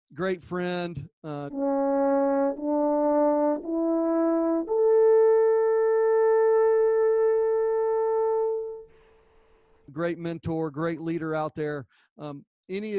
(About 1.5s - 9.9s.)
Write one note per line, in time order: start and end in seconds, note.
1.50 2.55 C#4
2.56 3.61 D4
3.63 4.67 E4
4.67 8.88 A4